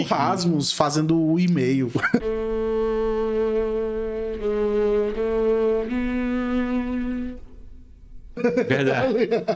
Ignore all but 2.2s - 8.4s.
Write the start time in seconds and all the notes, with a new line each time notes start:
2.20 A3
4.40 G#3
5.15 A3
5.89 B3